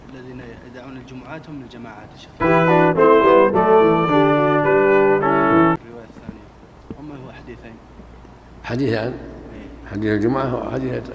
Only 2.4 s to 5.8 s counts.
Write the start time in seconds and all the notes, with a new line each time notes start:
2.40 E3 E4 G4 B4
2.67 D4 F#4
2.95 A3 C4 E4 C5
3.22 G3 B3
3.50 F#3 A3 A4 D5
3.80 E3
4.06 D3 D4 G4
4.36 F#4
4.63 G3 G4 B4
5.21 C#4 E4 A4
5.50 E3